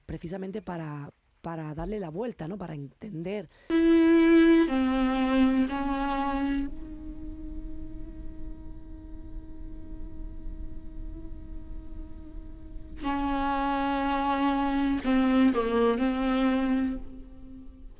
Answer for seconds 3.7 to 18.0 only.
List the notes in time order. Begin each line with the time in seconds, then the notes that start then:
3.70 E4
4.68 C4
5.69 C#4
6.66 D#4
13.03 C#4
15.04 C4
15.54 A#3
15.98 C4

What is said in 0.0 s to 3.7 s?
precisamente para, para darle la vuelta, ¿no? Para entender